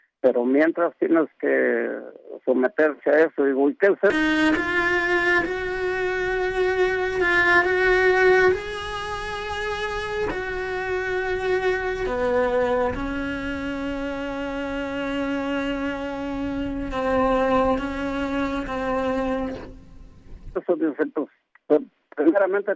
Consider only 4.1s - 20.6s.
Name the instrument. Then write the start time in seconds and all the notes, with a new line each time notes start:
cello
4.10 D#4
4.55 F4
5.44 F#4
7.20 F4
7.64 F#4
8.52 G#4
10.30 F#4
12.06 B3
12.94 C#4
16.91 C4
17.78 C#4
18.66 C4